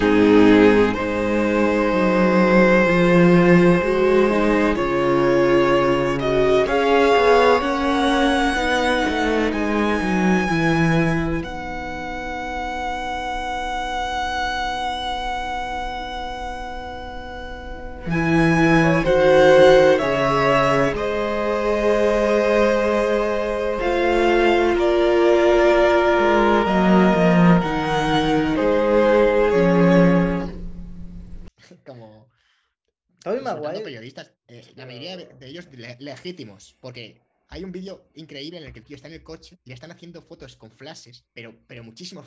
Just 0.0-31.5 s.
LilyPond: <<
  \new Staff \with { instrumentName = "violin" } { \time 4/4 \tempo 4 = 63 gis'4 c''2.~ | c''4 cis''4. dis''8 f''4 | fis''2 gis''2 | fis''1~ |
fis''2. gis''4 | fis''4 e''4 dis''2~ | dis''4 f''4 d''2 | dis''4 fis''4 c''4 cis''4 | }
  \new Staff \with { instrumentName = "violin" } { \time 4/4 dis'4 gis'2.~ | gis'2. cis''4~ | cis''4 b'2.~ | b'1~ |
b'2.~ b'8. cis''16 | c''4 cis''4 c''2~ | c''2 ais'2~ | ais'2 gis'2 | }
  \new Staff \with { instrumentName = "viola" } { \time 4/4 c'4 dis'2 f'4 | fis'8 dis'8 f'4. fis'8 gis'4 | cis'4 dis'2 e'4 | dis'1~ |
dis'2. e'4 | fis'4 gis'2.~ | gis'4 f'2. | ais4 dis'2 cis'4 | }
  \new Staff \with { instrumentName = "cello" } { \time 4/4 gis,4 gis4 fis4 f4 | gis4 cis2 cis'8 b8 | ais4 b8 a8 gis8 fis8 e4 | b1~ |
b2. e4 | dis4 cis4 gis2~ | gis4 a4 ais4. gis8 | fis8 f8 dis4 gis4 f4 | }
>>